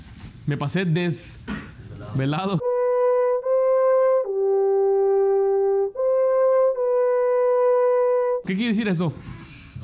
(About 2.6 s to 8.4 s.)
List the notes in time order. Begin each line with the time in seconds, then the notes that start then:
2.60 B4
3.42 C5
4.24 G4
5.94 C5
6.75 B4